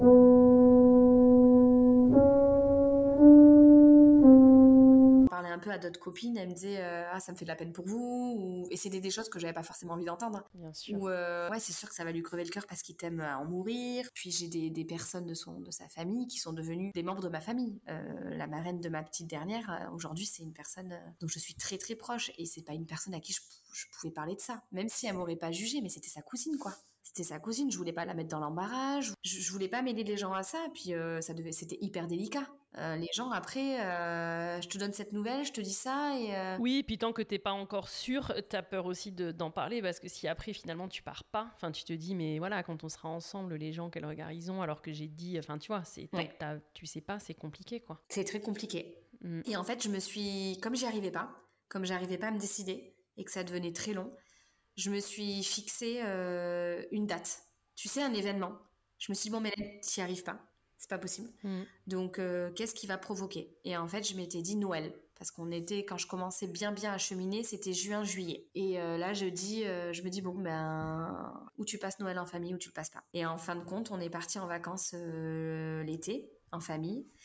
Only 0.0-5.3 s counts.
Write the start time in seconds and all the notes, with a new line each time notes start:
0.00 B3
2.12 C#4
3.17 D4
4.22 C4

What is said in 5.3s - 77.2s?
parlais un peu à d'autres copines, elle me disait euh, ah ça me fait de la peine pour vous ou... et c'était des choses que j'avais pas forcément envie d'entendre. Bien sûr. Ou euh, ouais c'est sûr que ça va lui crever le cœur parce qu'il t'aime à en mourir. Puis j'ai des, des, personnes de son de sa famille qui sont devenues des membres de ma famille. Euh, la marraine de ma petite dernière aujourd'hui c'est une personne dont je suis très très proche et c'est pas une personne à qui je, je pouvais parler de ça même si elle m'aurait pas jugé mais c'était sa cousine quoi c'était sa cousine, je voulais pas la mettre dans l'embarras, je, je, voulais pas mêler les gens à ça, puis ça devait, c'était hyper délicat. Euh, les gens après, euh, je te donne cette nouvelle, je te dis ça et. Euh, oui, puis tant que t'es pas encore sûr, t'as peur aussi d'en parler parce que si après finalement tu pars pas, enfin tu te dis mais voilà quand on sera ensemble, les gens quel regard ils ont alors que j'ai dit, enfin tu vois, c'est tu sais pas, c'est compliqué quoi. C'est très compliqué. Mm. Et en fait je me suis, comme j'y arrivais pas, comme j'arrivais pas à me décider et que ça devenait très long, je me suis fixé une date. Tu sais un événement. Je me suis dit bon mais t'y arrives pas c'est pas possible. Mm. Donc, euh, qu'est-ce qui va provoquer? Et en fait, je m'étais dit Noël. Parce qu'on était, quand je commençais bien bien à cheminer, c'était juin-juillet. Et euh, là, je dis, euh, je me dis, bon, ben, où tu passes Noël en famille ou tu le passes pas? Et en fin de compte, on est parti en vacances l'été, en famille.